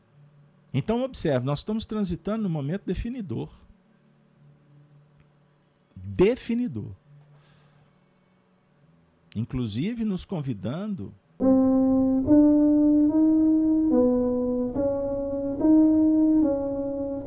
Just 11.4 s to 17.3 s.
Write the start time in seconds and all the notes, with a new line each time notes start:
11.40 C4
12.26 D4
13.09 D#4
13.90 B3
14.74 C#4
15.60 D#4
16.42 C#4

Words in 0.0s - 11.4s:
Então, observe, nós estamos transitando num momento definidor. Definidor. Inclusive nos convidando